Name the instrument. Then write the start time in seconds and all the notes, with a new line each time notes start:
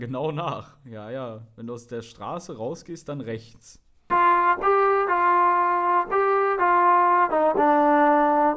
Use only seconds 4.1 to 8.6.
trombone
4.10 F4
4.62 G4
5.08 F4
6.11 G4
6.58 F4
7.30 D#4
7.57 D4